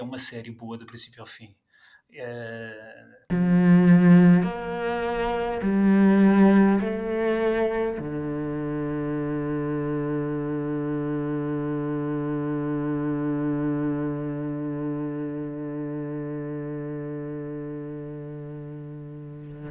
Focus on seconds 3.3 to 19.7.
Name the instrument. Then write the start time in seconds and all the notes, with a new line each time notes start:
cello
3.30 F3
4.43 A#3
5.62 G3
6.80 A3
7.99 D3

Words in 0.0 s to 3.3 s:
é uma série boa do princípio ao fim. É,